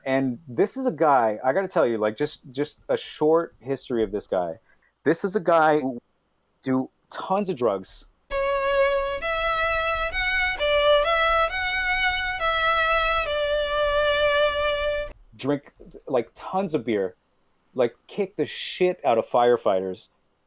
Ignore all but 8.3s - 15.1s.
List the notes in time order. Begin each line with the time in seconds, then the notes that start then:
8.31 C#5
9.21 E5
10.11 F#5
10.59 D5
11.04 E5
11.49 F#5
12.39 E5
13.26 D5